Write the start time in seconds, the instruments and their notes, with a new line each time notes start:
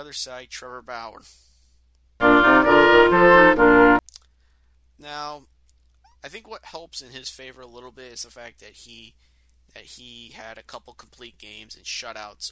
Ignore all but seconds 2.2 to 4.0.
2.20 bassoon A#2, clarinet D4, oboe F4, flute D5
2.42 bassoon C3, clarinet D#4
2.64 bassoon D3, clarinet F4, oboe A#4
2.91 bassoon D#3
3.10 bassoon F3, oboe A4, flute C5
3.33 clarinet D#4
3.55 bassoon A#2, clarinet D4, oboe F4, flute A#4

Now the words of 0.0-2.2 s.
other side, Trevor Bauer.